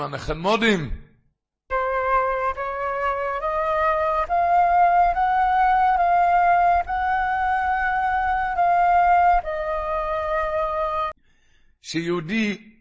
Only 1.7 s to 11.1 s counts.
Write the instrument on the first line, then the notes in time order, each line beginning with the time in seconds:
flute
1.70 C5
2.55 C#5
3.40 D#5
4.28 F5
5.14 F#5
5.97 F5
6.86 F#5
8.55 F5
9.43 D#5